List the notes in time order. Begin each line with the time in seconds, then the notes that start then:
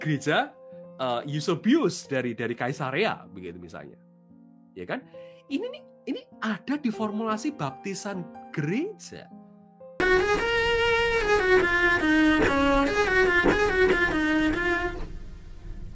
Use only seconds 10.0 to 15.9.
10.00 F#4
10.20 G#4
10.39 A#4
11.21 G#4
11.39 F#4
11.60 F4
12.00 D#4
12.47 C#4
12.87 G#4
13.07 F#4
13.26 F4
13.52 G#4
13.69 F#4
13.92 F4
14.11 D#4
14.53 F4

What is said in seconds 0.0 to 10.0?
gereja uh, Eusebius dari dari Kaisarea begitu misalnya. Ya kan? Ini nih ini ada di formulasi baptisan gereja.